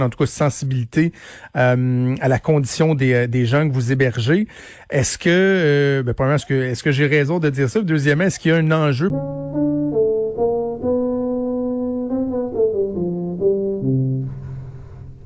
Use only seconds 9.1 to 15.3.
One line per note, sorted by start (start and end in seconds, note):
9.10 9.53 C#4
9.53 9.92 D4
9.92 10.34 A3
10.37 10.79 A#3
10.81 12.09 B3
12.09 12.30 C4
12.30 12.51 B3
12.54 12.73 A3
12.73 12.94 G3
12.95 13.37 F3
13.40 13.81 G3
13.81 14.24 C3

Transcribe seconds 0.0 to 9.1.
en tout cas sensibilité à la condition des, des gens que vous hébergez. Est-ce que, ben, premièrement, est-ce que, est-ce que j'ai raison de dire ça? Deuxièmement, est-ce qu'il y a un enjeu